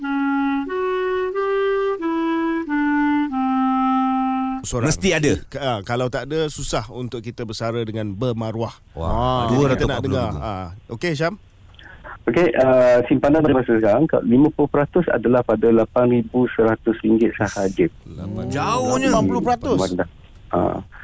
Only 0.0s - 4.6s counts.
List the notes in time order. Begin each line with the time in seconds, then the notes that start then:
0.00 C#4
0.66 F#4
1.32 G4
1.98 E4
2.66 D4
3.29 C4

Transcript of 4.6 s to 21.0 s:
seorang. Mesti ada. Ah, kalau tak ada susah untuk kita bersara dengan bermaruah. Wah, Jadi kita 240,000. nak dengar. Ah okey Syam. Okey, uh, simpanan pada masa sekarang kalau 50% adalah pada RM8,100 sahaja. Jauhnya. 80%. Pemandah. Uh,